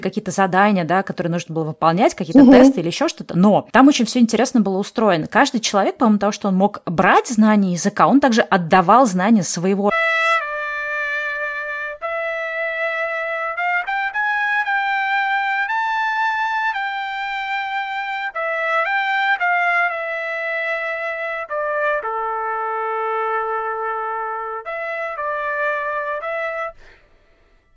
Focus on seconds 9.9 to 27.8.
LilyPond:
\new Staff \with { instrumentName = "trumpet" } { \time 4/4 \tempo 4 = 114 e''4 d''2. | e''2. f''8 g''8 | gis''4 g''2 a''4~ | a''4 g''2. |
e''4 g''4 f''4 e''4~ | e''2 d''4 a'4~ | a'1 | e''4 d''2 e''4 | }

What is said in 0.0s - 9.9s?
какие-то задания, да, которые нужно было выполнять, какие-то угу. тесты или еще что-то. Но там очень все интересно было устроено. Каждый человек, помимо того, что он мог брать знания языка, он также отдавал знания своего